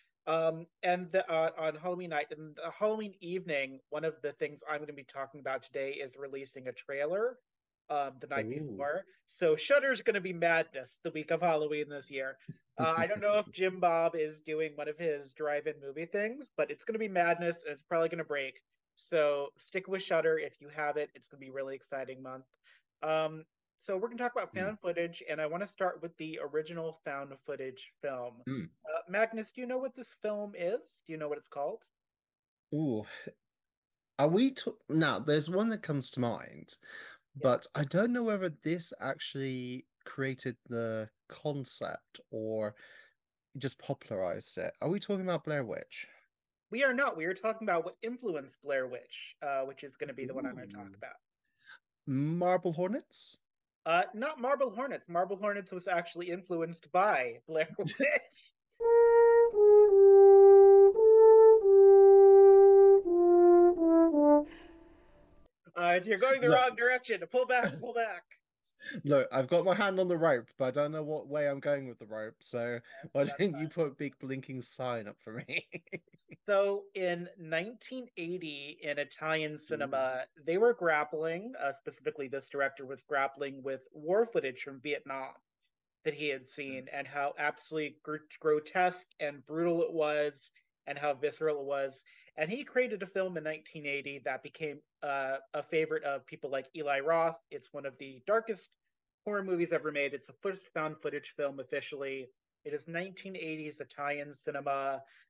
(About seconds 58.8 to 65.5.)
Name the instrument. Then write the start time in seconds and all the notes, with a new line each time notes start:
horn
58.80 A#4
59.53 G#4
59.87 G4
60.94 A4
61.60 G4
63.05 F4
63.76 E4
64.11 D4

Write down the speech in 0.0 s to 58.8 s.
Um, and the, uh, on Halloween night and the Halloween evening, one of the things I'm going to be talking about today is releasing a trailer um, the night Ooh. before. So Shudder's going to be madness the week of Halloween this year. Uh, I don't know if Jim Bob is doing one of his drive-in movie things, but it's going to be madness and it's probably going to break. So stick with Shutter if you have it. It's going to be a really exciting month. Um, so we're going to talk about Mm. found footage, and I want to start with the original found footage film. Mm. Uh, Magnus, do you know what this film is? Do you know what it's called? Ooh. Are we to now? There's one that comes to mind, but I don't know whether this actually created the concept or just popularized it. Are we talking about Blair Witch? We are not. We are talking about what influenced Blair Witch, uh, which is going to be the one I'm going to talk about. Marble Hornets? Uh, not Marble Hornets. Marble Hornets was actually influenced by Blair Witch.